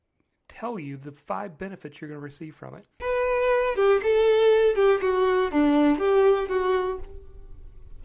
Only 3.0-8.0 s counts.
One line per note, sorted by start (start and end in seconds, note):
3.00 3.75 B4
3.75 4.00 G4
4.02 4.75 A4
4.75 5.00 G4
5.01 5.51 F#4
5.51 5.98 D4
5.98 6.49 G4
6.49 6.99 F#4